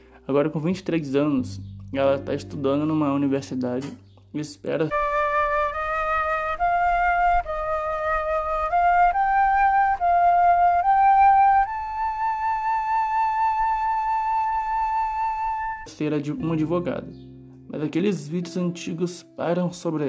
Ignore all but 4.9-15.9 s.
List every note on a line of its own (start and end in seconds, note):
4.90 5.72 D5
5.72 6.57 D#5
6.58 7.43 F5
7.45 8.70 D#5
8.70 9.12 F5
9.13 9.97 G5
9.99 10.81 F5
10.81 11.65 G5
11.65 15.86 A5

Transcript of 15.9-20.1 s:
ser uma advogada. Mas aqueles vídeos antigos param sobre